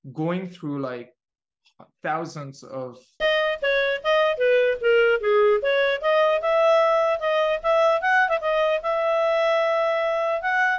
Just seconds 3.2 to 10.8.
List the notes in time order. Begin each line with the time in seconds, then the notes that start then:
3.20 D#5
3.61 C#5
4.03 D#5
4.37 B4
4.80 A#4
5.20 G#4
5.62 C#5
6.01 D#5
6.41 E5
7.19 D#5
7.63 E5
8.01 F#5
8.28 E5
8.40 D#5
8.82 E5
10.41 F#5